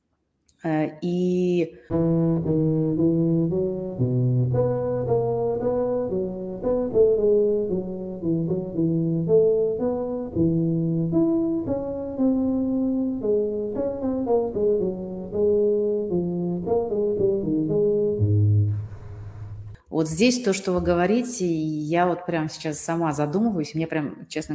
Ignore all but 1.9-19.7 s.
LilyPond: \new Staff \with { instrumentName = "tuba" } { \time 4/4 \tempo 4 = 114 e4 dis4 e4 fis4 | b,4 b4 ais4 b4 | fis4 b8 a8 gis4 fis4 | e8 fis8 e4 a4 b4 |
e4. e'4 cis'4 c'8~ | c'4. gis4 cis'8 c'8 ais8 | gis8 fis4 gis4. f4 | ais8 gis8 g8 dis8 gis4 gis,4 | }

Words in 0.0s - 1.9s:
Э, и